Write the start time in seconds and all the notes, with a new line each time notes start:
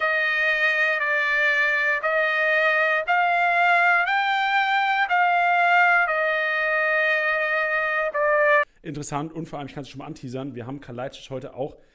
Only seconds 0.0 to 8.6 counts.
0.00 D#5
0.99 D5
2.02 D#5
3.07 F5
4.05 G5
5.09 F5
6.07 D#5
8.14 D5